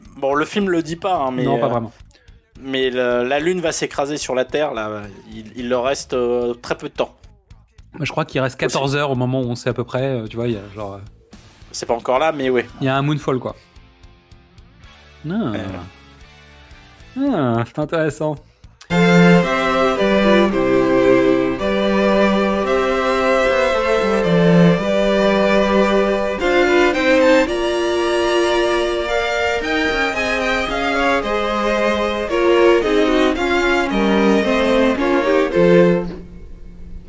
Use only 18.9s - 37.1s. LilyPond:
<<
  \new Staff \with { instrumentName = "violin" } { \time 4/4 \tempo 4 = 112 f''4 e''4 d''4 c''4~ | c''4 d''2 e''4~ | e''2 d''2~ | d''2 f''4 g''8 a''8 |
ais''2. f''4 | g''4 gis''8 g''8 f''4 dis''4~ | dis''4 cis''4 dis''4 f''4 | dis''2 cis''4 c''4 | }
  \new Staff \with { instrumentName = "violin" } { \time 4/4 c''2 b'4 g'4~ | g'4 b'2 c''4~ | c''2. b'4~ | b'2 c''8 b'8 c''4 |
d''1 | dis''2~ dis''8 cis''8 c''4~ | c''4 ais'4 gis'8 fis'8 f'4 | ais'4 c''4 f'8 g'8 a'4 | }
  \new Staff \with { instrumentName = "viola" } { \time 4/4 a'4 g'4. f'8 e'4~ | e'4 g'2.~ | g'4 a'2 g'4~ | g'2 f'4 dis'4 |
f'2. ais'4~ | ais'4 gis'2.~ | gis'4 f'4 dis'4 cis'4~ | cis'4 c'4 cis'8 dis'8 f'4 | }
  \new Staff \with { instrumentName = "cello" } { \time 4/4 f4 c'4 g4 c4~ | c4 g2 c'4~ | c'8 b8 a8 g8 f4 g4~ | g2 d'4 c'4 |
ais1 | dis'8 cis'8 c'4 cis'4 gis4~ | gis4 ais4 c'4 cis'4 | g4 a4 ais4 f4 | }
>>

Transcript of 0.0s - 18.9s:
Bon, le film le dit pas, hein, mais. non, pas euh, vraiment. Mais la, la Lune va s'écraser sur la Terre, là. Il, il leur reste euh, très peu de temps. Je crois qu'il reste 14 heures au moment où on sait à peu près. euh, Tu vois, il y a genre. euh, C'est pas encore là, mais ouais. Il y a un Moonfall, quoi. Ah, Ah, c'est intéressant.